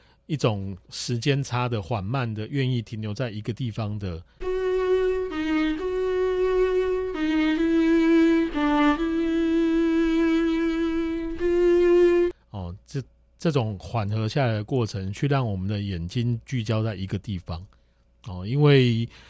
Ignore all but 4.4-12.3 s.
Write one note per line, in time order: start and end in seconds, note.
4.42 5.30 F#4
5.30 5.76 D#4
5.78 7.14 F#4
7.14 7.57 D#4
7.57 8.49 E4
8.54 8.97 D4
8.97 11.38 E4
11.39 12.31 F4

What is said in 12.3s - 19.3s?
哦，这这种缓和下来的过程，去让我们的眼睛聚焦在一个地方哦，因为